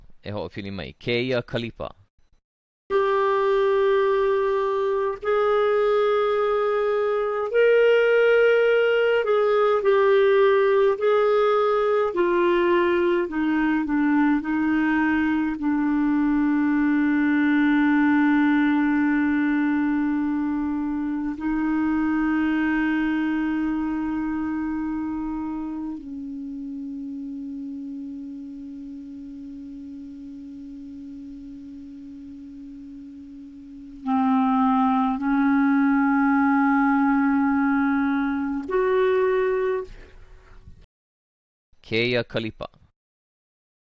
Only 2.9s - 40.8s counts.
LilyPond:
\new Staff \with { instrumentName = "clarinet" } { \time 4/4 \tempo 4 = 52 g'2 gis'2 | ais'4. gis'8 g'4 gis'4 | f'4 dis'8 d'8 dis'4 d'4~ | d'1 |
dis'1 | cis'1~ | cis'2. c'4 | cis'2. fis'4 | }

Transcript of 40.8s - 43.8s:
Keia kalipa.